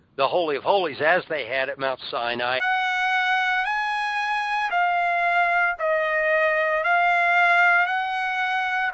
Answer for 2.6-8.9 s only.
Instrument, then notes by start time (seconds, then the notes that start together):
trumpet
2.60 F#5
3.65 G#5
4.70 F5
5.79 D#5
6.83 F5
7.86 F#5